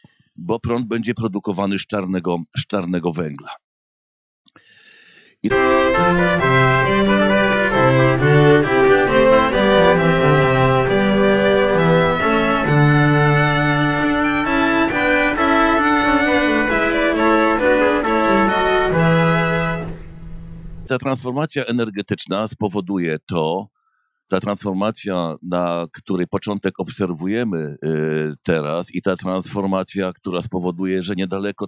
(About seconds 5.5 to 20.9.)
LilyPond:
<<
  \new Staff \with { instrumentName = "violin" } { \time 4/4 \tempo 4 = 134 c''4. d''8 e''4 d''4~ | d''4 c''4 a'4 g'4 | c''4 d''4 e''2 | d''2 e''2 |
fis''2.~ fis''8 g''8 | a''4 g''4 e''4 fis''4~ | fis''4 e''8 d''8 cis''4 b'4 | cis''4 dis''4 e''2 | }
  \new Staff \with { instrumentName = "trumpet" } { \time 4/4 g'4 a'8 b'8 c''4. b'16 a'16 | b'4 a'8 g'8 fis'4 g'4~ | g'8 e'8 g'2.~ | g'2. a'4~ |
a'1~ | a'4 b'4 a'2 | b'2 a'4 fis'8 gis'8 | a'2 b'2 | }
  \new Staff \with { instrumentName = "cello" } { \time 4/4 e'4 f'4 g'4. d'8 | g'8 f'8 e'4 d'4 e'8 d'8 | c'4 b4 c'2 | b2. cis'4 |
d'1 | e'4 d'4 e'4 d'4~ | d'4 e'2 d'4 | e'4 fis'4 gis'2 | }
  \new Staff \with { instrumentName = "double bass" } { \time 4/4 c'4 f4 c4 g4~ | g4 c4 d4 c'8 b8 | a4 g8 f8 e8 d8 c4 | g2 e4 a4 |
d2. d'4 | cis'4 b4 cis'4 d'8 cis'8 | b8 a8 gis4 a4 b4 | a8 g8 fis4 e2 | }
>>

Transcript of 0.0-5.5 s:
bo prąd będzie produkowany z czarnego, z czarnego węgla. I